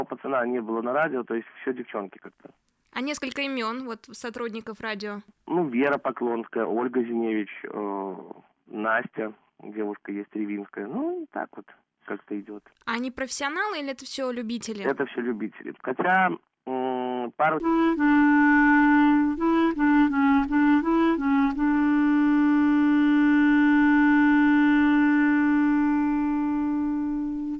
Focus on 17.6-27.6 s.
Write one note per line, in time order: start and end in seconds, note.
17.60 17.95 E4
17.95 19.37 D4
19.37 19.72 E4
19.75 20.09 D4
20.09 20.45 C#4
20.48 20.81 D4
20.81 21.16 E4
21.16 21.52 C#4
21.55 27.59 D4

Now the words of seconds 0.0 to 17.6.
пацана не было на радио, то есть все девчонки как-то. А несколько имен вот сотрудников радио? Ну, Вера Поклонская, Ольга Зиневич, э, Настя, девушка есть Ревинская. Ну, и так вот как-то идет. А они профессионалы или это все любители? Это все любители. Хотя пару